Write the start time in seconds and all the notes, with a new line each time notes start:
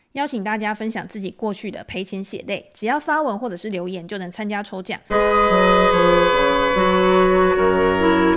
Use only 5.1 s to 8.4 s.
5.10 G#3 G#4 B4 D#5
5.49 F#3
5.91 F3 C#5
6.32 C#3
6.75 F#3 F#4
7.56 F#2 A#4
7.98 E4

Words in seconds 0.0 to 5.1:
邀请大家分享自己过去的赔钱血泪，只要发文或者是留言就能参加抽奖。